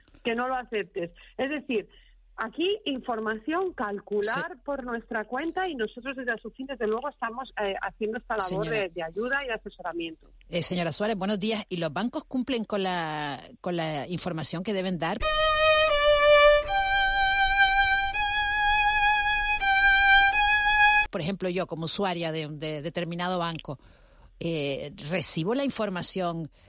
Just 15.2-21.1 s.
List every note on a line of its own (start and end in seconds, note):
15.22 15.89 D#5
15.89 16.62 D5
16.67 18.13 G5
18.13 19.59 G#5
19.60 20.32 G5
20.32 21.05 G#5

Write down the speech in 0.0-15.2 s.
que no lo aceptes. Es decir, Aquí información, calcular por nuestra cuenta y nosotros desde fin desde luego, estamos eh, haciendo esta labor de, ayuda y de asesoramiento. Eh, señora Suárez, buenos días. ¿Y los bancos cumplen con la, con la información que deben dar?